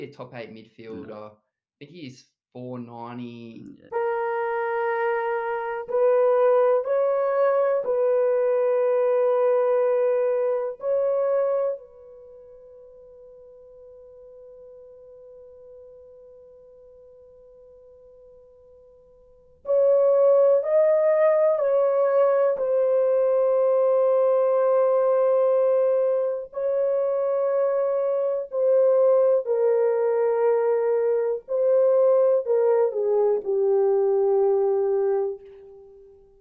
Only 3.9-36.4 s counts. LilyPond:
\new Staff \with { instrumentName = "horn" } { \time 4/4 \tempo 4 = 61 ais'2 b'4 cis''4 | b'2. cis''4 | b'1~ | b'1 |
cis''4 dis''4 cis''4 c''4~ | c''2. cis''4~ | cis''4 c''4 ais'2 | c''4 ais'8 gis'8 g'2 | }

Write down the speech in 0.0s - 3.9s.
a top eight midfielder. I think he's 490k.